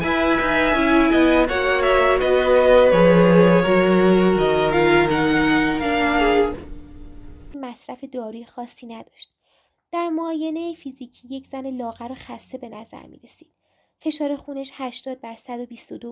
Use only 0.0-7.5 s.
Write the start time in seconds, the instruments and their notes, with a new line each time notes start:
0.00 cello E4, viola B4, violin E5 G#5
0.41 cello D#4
0.73 cello C#4, viola E4
1.11 cello B3, violin D#5
1.48 cello A#3, viola F#4, violin C#5 F#5
1.81 violin E5
2.20 cello B3, violin B4 D#5
2.90 cello F3, viola G#4, violin C#5
3.62 cello F#3, viola F#4, violin A#4
4.36 cello D#3, violin D#5
4.72 viola F4, violin F5
5.09 viola D#4, violin F#5
5.79 cello A#3, viola D4, violin F5
6.17 violin G#4